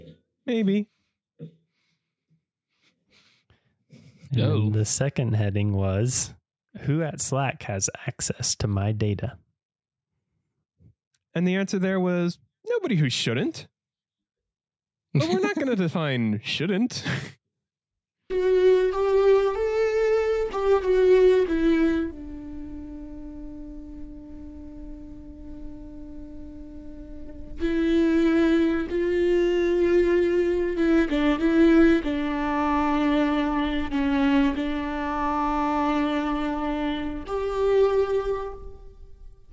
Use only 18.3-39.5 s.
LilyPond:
\new Staff \with { instrumentName = "viola" } { \time 4/4 \tempo 4 = 95 fis'4 g'4 a'4. g'8 | fis'4 e'4 d'2~ | d'1~ | d'2~ d'8. e'4~ e'16~ |
e'8. f'2. e'16~ | e'16 d'8 e'4 d'2~ d'16~ | d'8. cis'4 d'2~ d'16~ | d'2 g'2 | }